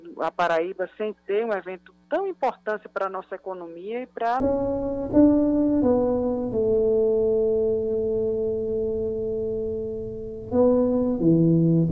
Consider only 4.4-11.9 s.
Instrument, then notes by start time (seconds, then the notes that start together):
tuba
4.40 C#4
5.13 D4
5.82 B3
6.51 A3
10.51 B3
11.19 E3